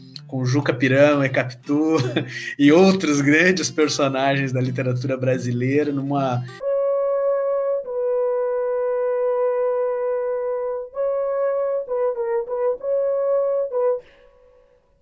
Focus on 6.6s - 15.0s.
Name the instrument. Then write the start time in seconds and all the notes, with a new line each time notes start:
horn
6.60 C#5
7.84 B4
10.92 C#5
11.87 B4
12.15 A#4
12.47 B4
12.80 C#5
13.71 B4